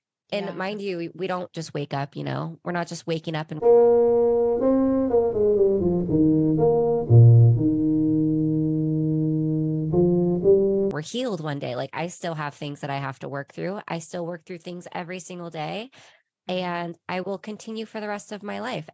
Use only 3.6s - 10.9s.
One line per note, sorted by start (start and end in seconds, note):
3.61 4.60 A#3
4.60 5.09 C4
5.09 5.33 A#3
5.33 5.56 G#3
5.56 5.80 G3
5.80 6.05 F3
6.09 6.57 D#3
6.57 7.07 A#3
7.08 7.56 A#2
7.56 9.91 D#3
9.91 10.41 F3
10.43 10.91 G3